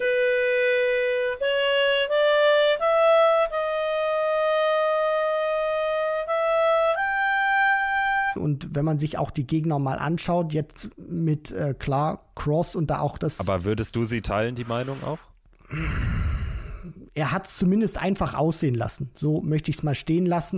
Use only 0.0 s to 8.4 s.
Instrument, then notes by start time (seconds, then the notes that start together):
clarinet
0.00 B4
1.40 C#5
2.08 D5
2.79 E5
3.50 D#5
6.26 E5
6.95 G5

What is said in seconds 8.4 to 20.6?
Und wenn man sich auch die Gegner mal anschaut, jetzt mit äh, klar Cross und da auch das. Aber würdest du sie teilen, die Meinung auch? Er hat es zumindest einfach aussehen lassen. So möchte ich es mal stehen lassen.